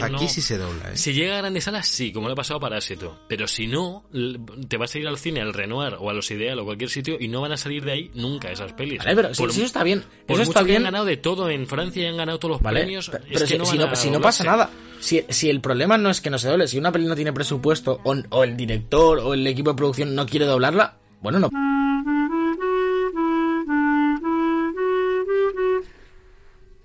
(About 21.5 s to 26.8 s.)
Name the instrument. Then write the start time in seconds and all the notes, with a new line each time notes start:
clarinet
21.50 C#4
22.03 D4
22.28 E4
22.57 F#4
23.12 E4
23.64 D4
24.20 E4
24.73 F#4
25.25 G4
25.53 F#4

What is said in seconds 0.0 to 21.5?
aquí no. sí se dobla, ¿eh? Si llega a grandes salas, sí, como le ha pasado a Parásito. Pero si no, te vas a ir al cine, al Renoir o a los Ideal o cualquier sitio y no van a salir de ahí nunca esas pelis. Vale, pero si, Por- si eso está bien. por Eso mucho está que bien. han ganado de todo en Francia y han ganado todos los Vale, premios, pero, es pero que si, no, si no, a si no pasa nada. Si, si el problema no es que no se doble, si una peli no tiene presupuesto o, o el director o el equipo de producción no quiere doblarla, bueno, no